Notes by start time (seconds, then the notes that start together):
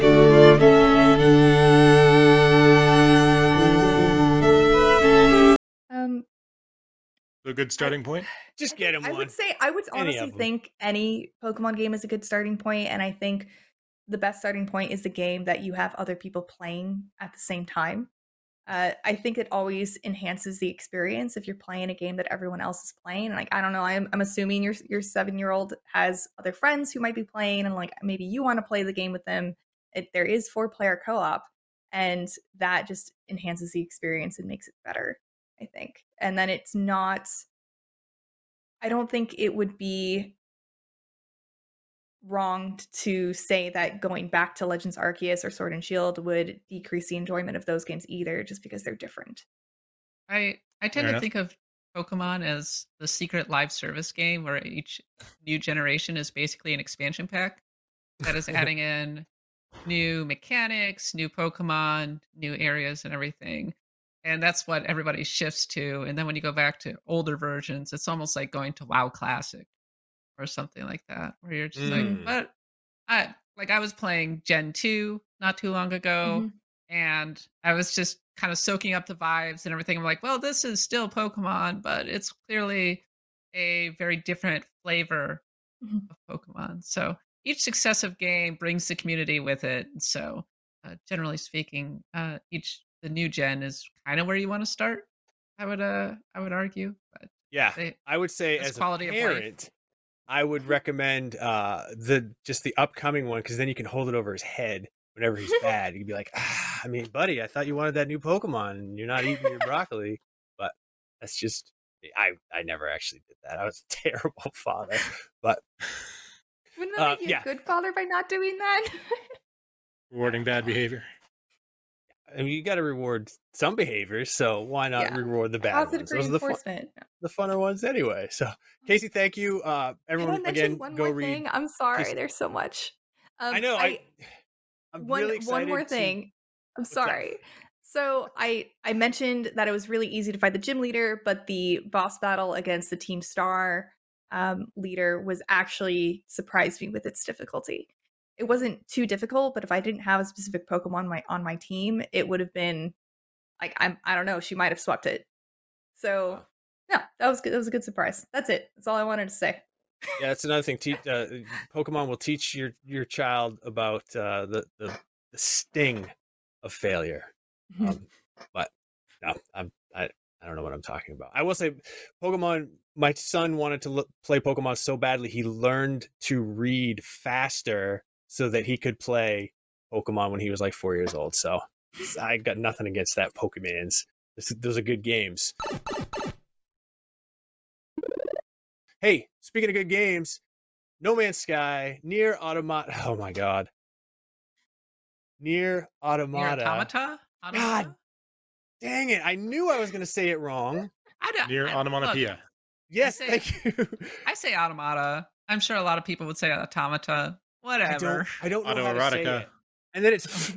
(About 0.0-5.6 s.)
0.00 D3 A3 F#4 D5
0.30 F4
0.59 A3 C#4 A4 E5
1.17 D3 D4 F#5
3.55 E3
3.80 F#3
3.97 F3
4.12 D3
4.40 A3 E5
4.72 B4
5.01 C#4 A4
5.30 G4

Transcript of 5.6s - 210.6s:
um a good starting point. Just get him I one. would say I would Any honestly think any Pokemon game is a good starting point, and I think the best starting point is the game that you have other people playing at the same time. Uh, I think it always enhances the experience if you're playing a game that everyone else is playing. Like I don't know, I'm I'm assuming your your seven year old has other friends who might be playing, and like maybe you want to play the game with them. It, there is four player co op, and that just enhances the experience and makes it better. I think, and then it's not. I don't think it would be wrong to say that going back to Legends Arceus or Sword and Shield would decrease the enjoyment of those games either, just because they're different. I I tend Fair to enough. think of Pokemon as the secret live service game where each new generation is basically an expansion pack that is adding in new mechanics, new Pokemon, new areas, and everything. And that's what everybody shifts to. And then when you go back to older versions, it's almost like going to WoW Classic or something like that, where you're just Mm. like, but I like I was playing Gen 2 not too long ago Mhm. and I was just kind of soaking up the vibes and everything. I'm like, well, this is still Pokemon, but it's clearly a very different flavor Mhm. of Pokemon. So each successive game brings the community with it. So, uh, generally speaking, uh, each the new gen is kind of where you want to start. I would, uh, I would argue, but Yeah, they, I would say That's as quality a of parent, I would recommend uh the just the upcoming one because then you can hold it over his head whenever he's bad, you'd be like, ah, I mean, buddy, I thought you wanted that new Pokemon and you're not eating your broccoli. But that's just I I never actually did that. I was a terrible father. But Wouldn't that Uh, make you yeah. a good father by not doing that? Rewarding bad behavior. I mean, you got to reward some behaviors, so why not Yeah. reward the bad Positive ones? Those are the fun, the funner ones anyway. So, Casey, thank you. Uh, I everyone, again, go read. thing? I'm sorry. Casey. There's so much. Um, I know. I, I'm one really one more excited to- thing. I'm sorry. So I I mentioned that it was really easy to find the gym leader, but the boss battle against the Team Star um, leader was actually surprised me with its difficulty. It wasn't too difficult, but if I didn't have a specific Pokemon my on my team, it would have been like I'm I don't know. She might have swept it. So yeah, that was good. That was a good surprise. That's it. That's all I wanted to say. yeah, that's another thing. Te- uh, Pokemon will teach your your child about uh, the, the the sting of failure. Um, but no, I'm I I don't know what I'm talking about. I will say, Pokemon. My son wanted to look, play Pokemon so badly he learned to read faster so that he could play Pokemon when he was like four years old. So I got nothing against that. Pokemans. This, those are good games. Hey, speaking of good games, No Man's Sky, Nier Automata. Oh my god, Nier Nier Automata. automata. God. Dang it! I knew I was going to say it wrong. I don't, Nier I- onomatopoeia. look, Yes, say- thank you. I say automata. I'm sure a lot of people would say automata. I Whatever. don't. I don't know how to say it. And then it's